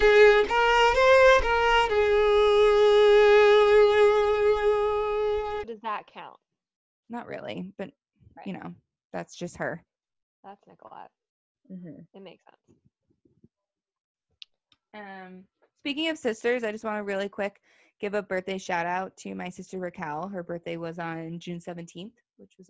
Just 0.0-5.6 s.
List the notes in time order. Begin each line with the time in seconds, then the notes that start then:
0.00 G#4
0.49 A#4
0.94 C5
1.42 A#4
1.89 G#4